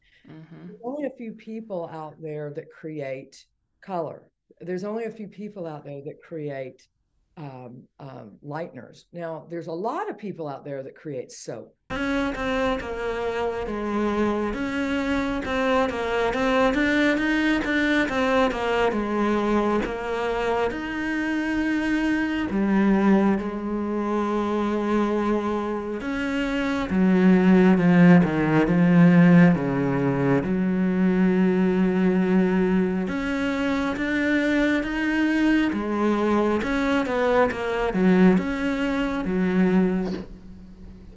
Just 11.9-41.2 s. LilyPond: \new Staff \with { instrumentName = "cello" } { \time 4/4 \tempo 4 = 68 cis'8 c'8 ais4 gis4 cis'4 | c'8 ais8 c'8 d'8 dis'8 d'8 c'8 ais8 | gis4 ais4 dis'2 | g4 gis2. |
cis'4 fis4 f8 dis8 f4 | cis4 fis2. | cis'4 d'4 dis'4 gis4 | cis'8 b8 ais8 fis8 cis'4 fis4 | }